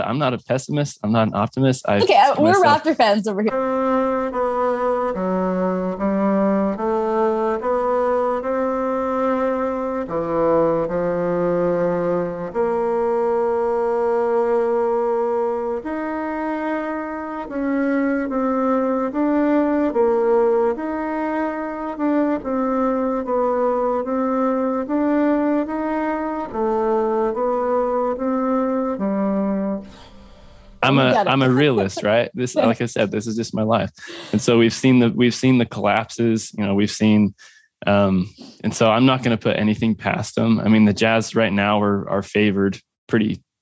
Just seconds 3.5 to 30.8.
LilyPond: \new Staff \with { instrumentName = "bassoon" } { \time 4/4 \tempo 4 = 73 c'4 b4 fis4 g4 | a4 b4 c'2 | e4 f2 ais4~ | ais2. dis'4~ |
dis'4 cis'4 c'4 d'4 | ais4 dis'4. d'8 c'4 | b4 c'4 d'4 dis'4 | a4 b4 c'4 g4 | }